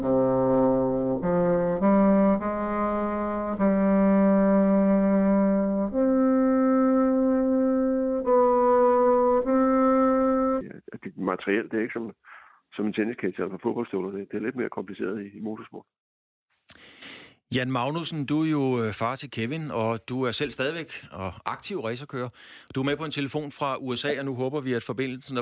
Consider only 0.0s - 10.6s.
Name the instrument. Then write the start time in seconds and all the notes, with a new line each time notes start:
bassoon
0.00 C3
1.21 F3
1.80 G3
2.39 G#3
3.58 G3
5.90 C4
8.24 B3
9.44 C4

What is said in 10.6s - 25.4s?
at det materiel, det er ikke som, som en tenniskage eller fodboldstøvler. Det, det er lidt mere kompliceret i, i motorsport. Jan Magnussen, du er jo øh, far til Kevin, og du er selv stadigvæk og aktiv racerkører. Du er med på en telefon fra USA, og nu håber vi, at forbindelsen er